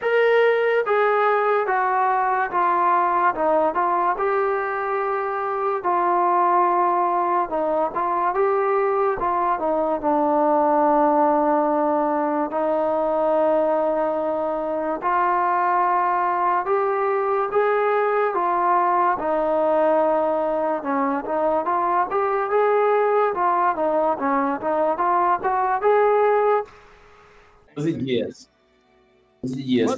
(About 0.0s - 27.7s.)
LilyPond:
\new Staff \with { instrumentName = "trombone" } { \time 4/4 \tempo 4 = 72 ais'4 gis'4 fis'4 f'4 | dis'8 f'8 g'2 f'4~ | f'4 dis'8 f'8 g'4 f'8 dis'8 | d'2. dis'4~ |
dis'2 f'2 | g'4 gis'4 f'4 dis'4~ | dis'4 cis'8 dis'8 f'8 g'8 gis'4 | f'8 dis'8 cis'8 dis'8 f'8 fis'8 gis'4 | }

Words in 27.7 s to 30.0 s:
12 dias. 12 dias.